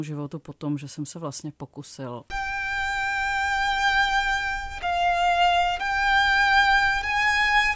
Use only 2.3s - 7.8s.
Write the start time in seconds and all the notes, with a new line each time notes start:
2.30 G5
4.82 F5
5.79 G5
7.03 G#5